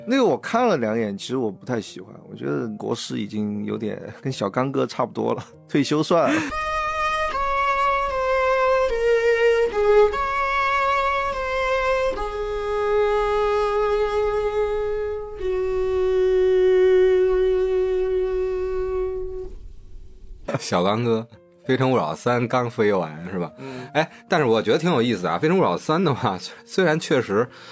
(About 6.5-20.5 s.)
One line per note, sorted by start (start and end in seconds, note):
6.50 7.31 D#5
7.32 8.10 C#5
8.10 8.89 C5
8.89 9.70 A#4
9.72 10.12 G#4
10.12 11.33 C#5
11.33 12.14 C5
12.16 15.39 G#4
15.39 19.45 F#4